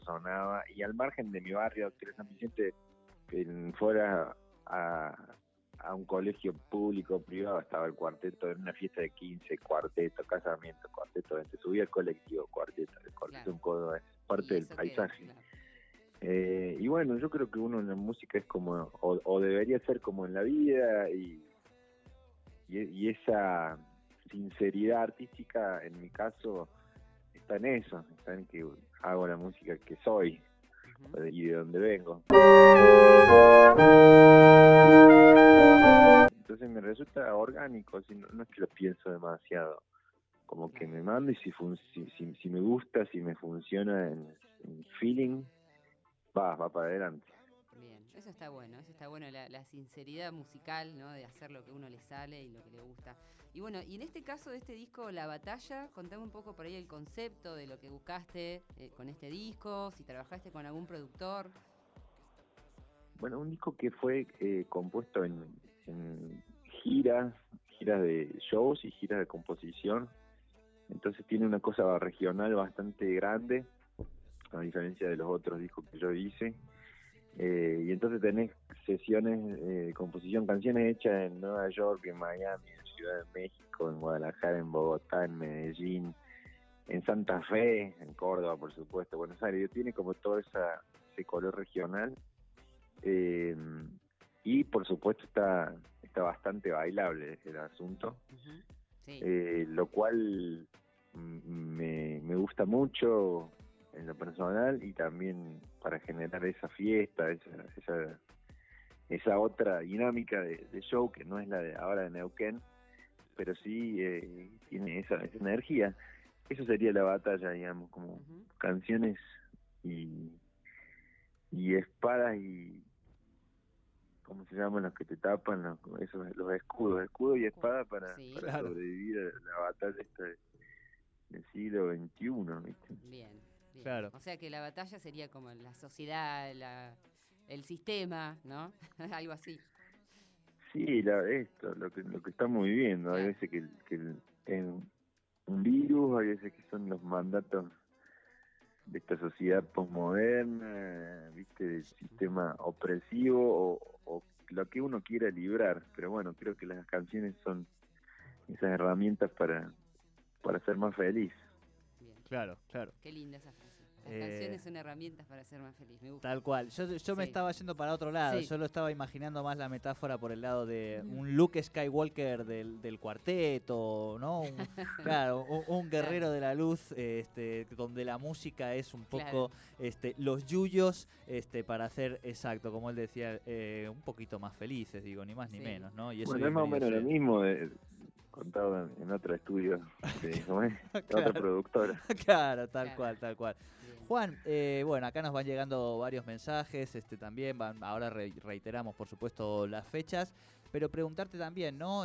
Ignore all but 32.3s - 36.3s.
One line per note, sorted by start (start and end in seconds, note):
32.30 32.78 G3
32.30 33.27 G4
32.30 32.78 C#5
32.30 32.75 A#5
32.75 33.26 G#3
32.75 33.26 C5
32.75 33.72 G#5
33.27 33.76 A#3
33.27 33.76 F4
33.27 33.74 D5
33.74 34.83 D#3
33.74 35.80 D#4
33.74 35.80 A#4
33.74 35.09 G5
34.83 35.56 D#4
35.09 35.33 F5
35.35 36.28 G5
35.57 35.81 D4
35.80 36.04 C4
35.80 36.28 D4
35.80 36.28 D5
36.04 36.28 B3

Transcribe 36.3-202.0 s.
Entonces me resulta orgánico, si no, es que lo pienso demasiado. Como que me mando y si, si, si, me gusta, si me funciona en, feeling, va, va para adelante. Bien, eso está bueno, eso está bueno, la, sinceridad musical, ¿no? De hacer lo que uno le sale y lo que le gusta. Y bueno, y en este caso de este disco, La Batalla, contame un poco por ahí el concepto de lo que buscaste eh, con este disco, si trabajaste con algún productor. Bueno, un disco que fue eh, compuesto en, giras, giras de shows y giras de composición. Entonces tiene una cosa regional bastante grande, a diferencia de los otros discos que yo hice. Eh, y entonces tenés sesiones eh, de composición, canciones hechas en Nueva York, en Miami, en Ciudad de México, en Guadalajara, en Bogotá, en Medellín, en Santa Fe, en Córdoba, por supuesto, Buenos Aires. Tiene como todo esa, ese color regional eh, y por supuesto está, está bastante bailable el asunto, eh, lo cual me, me gusta mucho en lo personal y también para generar esa fiesta, esa, esa, esa otra dinámica de, show que no es la de ahora de Neuquén, pero sí eh, tiene esa, esa energía. Eso sería la batalla, digamos, como canciones y, y espadas y, ¿cómo se llaman los que te tapan? Los, esos, los escudos, escudo y espada para, sobrevivir a la batalla esta del siglo XXI, ¿viste? Bien, Claro. O sea que la batalla sería como la sociedad, la, el sistema, ¿no? Algo así. Sí, la, esto, lo que, lo que estamos viviendo. Hay veces que, que es un virus, hay veces que son los mandatos de esta sociedad posmoderna, viste, del sistema opresivo o, lo que uno quiera librar. Pero bueno, creo que las canciones son esas herramientas para, para ser más feliz. Bien. Claro, claro. Qué linda esa frase. Las Eh, canciones son herramientas para ser más feliz. Me gusta. Tal cual. Yo, yo me estaba yendo para otro lado. Sí. Yo lo estaba imaginando más la metáfora por el lado de un Luke Skywalker del, del cuarteto, ¿no? Un- claro, un, un guerrero de la luz, este, donde la música es un poco Claro. este, los yuyos este, para hacer, exacto, como él decía, eh, un poquito más felices, digo, ni más ni Sí. menos, ¿no? Y eso Bueno, es más o menos lo mismo de, contado en, en otro estudio de, ¿cómo es? De Claro. otra productora. claro, tal Claro. cual, tal cual. Juan, eh, bueno, acá nos van llegando varios mensajes, este también van, ahora re- reiteramos por supuesto las fechas, pero preguntarte también, ¿no?